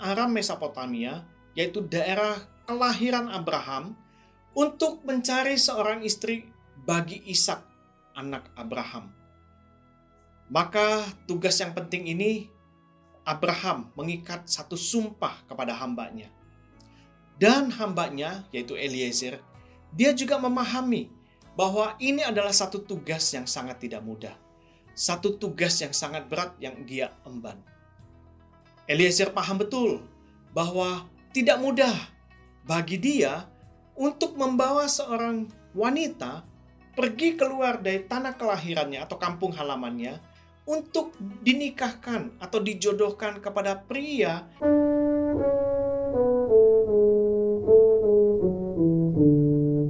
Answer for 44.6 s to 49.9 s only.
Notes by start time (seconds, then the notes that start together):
44.61 D4
45.37 C#4
46.13 B3
46.48 A3
46.86 G#3
47.66 A3
48.01 G#3
48.41 F#3
48.76 E3
49.16 D3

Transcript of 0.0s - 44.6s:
Aram Mesopotamia, yaitu daerah kelahiran Abraham, untuk mencari seorang istri bagi Ishak, anak Abraham. Maka tugas yang penting ini Abraham mengikat satu sumpah kepada hambanya. Dan hambanya, yaitu Eliezer, dia juga memahami bahwa ini adalah satu tugas yang sangat tidak mudah. Satu tugas yang sangat berat yang dia emban. Eliezer paham betul bahwa tidak mudah bagi dia untuk membawa seorang wanita pergi keluar dari tanah kelahirannya atau kampung halamannya untuk dinikahkan atau dijodohkan kepada pria